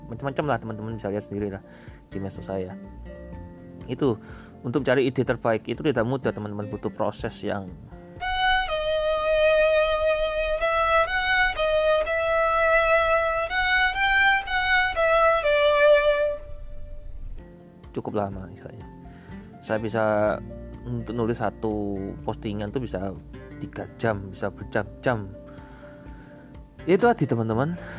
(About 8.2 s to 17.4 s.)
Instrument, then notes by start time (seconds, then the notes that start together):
violin
8.20 F#5
8.68 D#5
10.60 E5
11.07 F#5
11.56 D#5
12.05 E5
13.49 F#5
13.94 G5
14.46 F#5
14.95 E5
15.43 D5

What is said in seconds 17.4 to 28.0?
cukup lama misalnya. Saya bisa untuk nulis satu postingan tuh bisa tiga jam bisa berjam-jam itu tadi teman-teman.